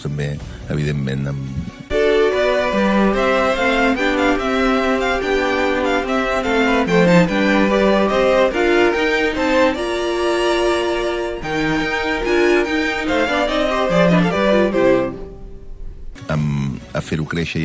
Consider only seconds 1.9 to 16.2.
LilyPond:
<<
  \new Staff \with { instrumentName = "violin" } { \time 4/4 \tempo 4 = 145 d''2. e''4 | f''4 g''8 f''8 e''4. f''8 | g''4. f''8 e''4 f''4 | g''8 a''8 g''4 d''4 dis''4 |
f''4 g''4 a''4 ais''4~ | ais''2. g''4~ | g''4 gis''4 g''4 f''4 | dis''4 d''8 dis''16 f''16 d''4 c''4 | }
  \new Staff \with { instrumentName = "violin" } { \time 4/4 a'4 b'2 c''4~ | c''4 g'2.~ | g'2. a'8 b'8 | c''4 b'2 c''4 |
ais'2 c''4 d''4~ | d''2. ais'4~ | ais'2. c''8 d''8~ | d''8 c''4 b'16 a'16 b'4 g'4 | }
  \new Staff \with { instrumentName = "viola" } { \time 4/4 fis'2 g'2 | c'4 d'4 c'2 | d'2 c'2 | a8 dis'8 d'4 g'2 |
f'4 dis'2 f'4~ | f'2. dis'4~ | dis'4 f'4 dis'4. d'8 | dis'8 g'8 gis'8 d'8 g'8 f'8 e'4 | }
  \new Staff \with { instrumentName = "cello" } { \time 4/4 d'4 b4 g4 c'4 | a4 b4 c'2 | b2 c'4 a4 | f4 g2 c'4 |
d'4 dis'4 c'4 ais4~ | ais2. dis4 | dis'4 d'4 dis'4 a8 b8 | c'4 f4 g4 c4 | }
>>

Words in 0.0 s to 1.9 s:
també, evidentment, amb,